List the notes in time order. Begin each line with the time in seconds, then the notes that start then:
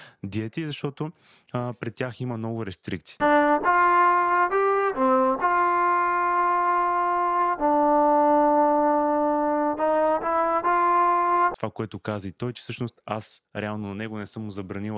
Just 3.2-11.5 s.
3.20 D4
3.64 F4
4.50 G4
4.94 C4
5.40 F4
7.58 D4
9.77 D#4
10.21 E4
10.64 F4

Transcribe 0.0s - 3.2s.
диети, защото а, при тях има много рестрикции.